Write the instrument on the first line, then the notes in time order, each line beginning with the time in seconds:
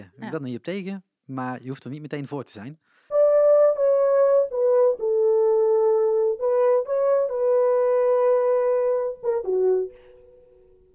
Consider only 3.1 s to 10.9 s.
horn
3.10 D5
3.76 C#5
4.51 B4
4.99 A4
6.39 B4
6.85 C#5
7.29 B4
9.22 A#4
9.44 F#4